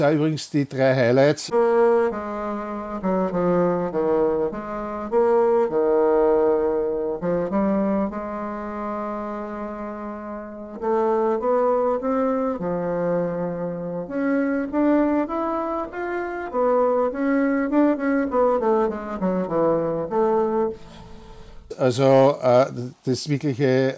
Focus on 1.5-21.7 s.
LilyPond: \new Staff \with { instrumentName = "bassoon" } { \time 4/4 \tempo 4 = 100 ais4 gis4. fis8 f4 | dis4 gis4 ais4 dis4~ | dis4. f8 g4 gis4~ | gis2.~ gis8 a8~ |
a8 b4 c'4 f4.~ | f4 cis'4 d'4 e'4 | f'4 b4 cis'4 d'8 cis'8 | b8 a8 gis8 fis8 e4 a4 | }